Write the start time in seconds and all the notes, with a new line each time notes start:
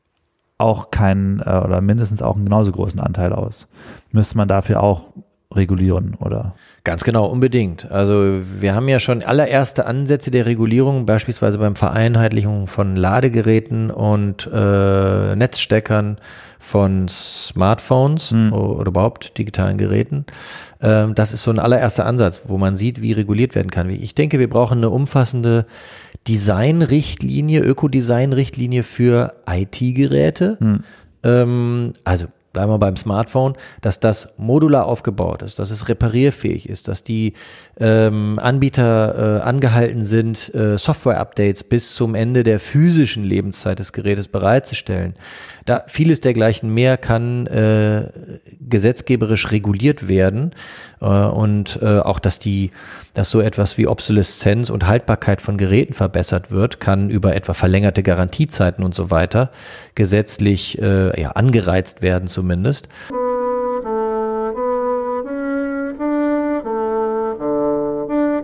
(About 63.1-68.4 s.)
63.10 B3
63.83 A3
64.53 B3
65.23 C#4
65.97 D4
66.63 A3
67.38 D3
68.07 D4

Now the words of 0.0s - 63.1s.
auch keinen äh, oder mindestens auch einen genauso großen Anteil aus. Müsste man dafür auch regulieren, oder? Ganz genau, unbedingt. Also wir haben ja schon allererste Ansätze der Regulierung, beispielsweise beim Vereinheitlichung von Ladegeräten und äh, Netzsteckern von Smartphones mhm. oder überhaupt digitalen Geräten. Ähm, das ist so ein allererster Ansatz, wo man sieht, wie reguliert werden kann. Ich denke, wir brauchen eine umfassende Designrichtlinie, Ökodesign-Richtlinie für IT-Geräte. Hm. Ähm, also bleiben wir beim Smartphone, dass das modular aufgebaut ist, dass es reparierfähig ist, dass die ähm, Anbieter äh, angehalten sind, äh, Software-Updates bis zum Ende der physischen Lebenszeit des Gerätes bereitzustellen. Da vieles dergleichen mehr kann äh, gesetzgeberisch reguliert werden äh, und äh, auch, dass die, dass so etwas wie Obsoleszenz und Haltbarkeit von Geräten verbessert wird, kann über etwa verlängerte Garantiezeiten und so weiter gesetzlich äh, ja, angereizt werden zumindest.